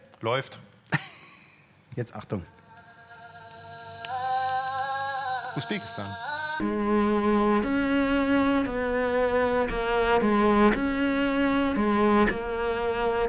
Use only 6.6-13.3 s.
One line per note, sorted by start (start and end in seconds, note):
6.60 7.63 G#3
7.63 8.65 C#4
8.65 9.68 B3
9.69 10.21 A#3
10.21 10.72 G#3
10.74 11.76 C#4
11.76 12.28 G#3
12.30 13.29 A#3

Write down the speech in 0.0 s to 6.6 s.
Läuft. Jetzt Achtung. Usbekistan.